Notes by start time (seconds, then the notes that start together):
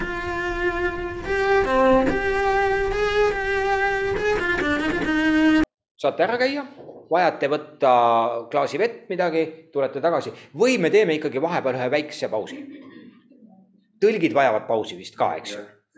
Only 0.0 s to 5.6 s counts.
0.00 F4
1.25 G4
1.65 C4
2.09 G4
2.92 G#4
3.32 G4
4.16 G#4
4.39 F4
4.61 D4
4.80 D#4
4.91 F4
5.04 D#4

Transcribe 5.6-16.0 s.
saate ära käia vajate võtta klaasi vett, midagi, tulete tagasi või me teeme ikkagi vahepeal ühe väikse pausi. tõlgid vajavad pausi vist ka, eks ju?